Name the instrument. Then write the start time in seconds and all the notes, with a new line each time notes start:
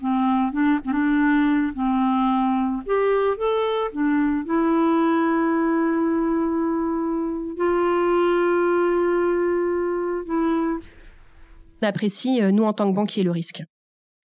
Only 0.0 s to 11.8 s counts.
clarinet
0.00 C4
0.52 D4
0.85 C4
0.92 D4
1.74 C4
2.85 G4
3.37 A4
3.91 D4
4.45 E4
7.56 F4
10.25 E4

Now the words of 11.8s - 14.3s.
apprécie, euh, nous, en tant que banquier, le risque.